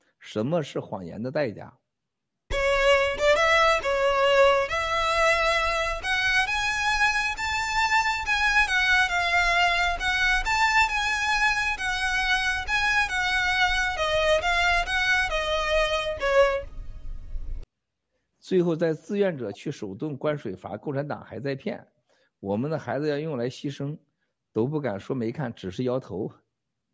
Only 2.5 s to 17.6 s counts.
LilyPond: \new Staff \with { instrumentName = "violin" } { \time 4/4 \tempo 4 = 136 cis''4. d''8 e''4 cis''4~ | cis''4 e''2. | fis''4 gis''2 a''4~ | a''4 gis''4 fis''4 f''4~ |
f''4 fis''4 a''4 gis''4~ | gis''4 fis''2 gis''4 | fis''2 dis''4 f''4 | fis''4 dis''2 cis''4 | }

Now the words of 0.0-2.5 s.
什么是谎言的代价？